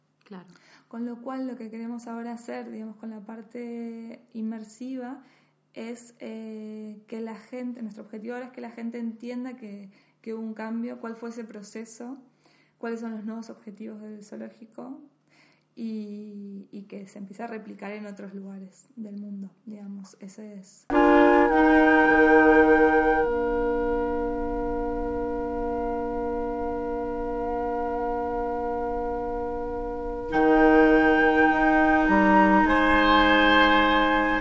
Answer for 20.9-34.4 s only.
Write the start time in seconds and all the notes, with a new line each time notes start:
20.90 D4 F4 A#4 G#5
21.49 D#4 G5
22.09 D#3
23.24 A#3 D4 F5
30.29 D#3 D#4 G5
31.50 D#4
32.07 G3 A#5
32.63 G#3 C5 G#5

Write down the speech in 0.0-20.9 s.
Claro. Con lo cual lo que queremos ahora hacer, digamos, con la parte inmersiva, es eh, que la gente, nuestro objetivo ahora es que la gente entienda que, que hubo un cambio, cuál fue ese proceso, cuáles son los nuevos objetivos del zoológico y, y, que se empiece a replicar en otros lugares del mundo, digamos, ese es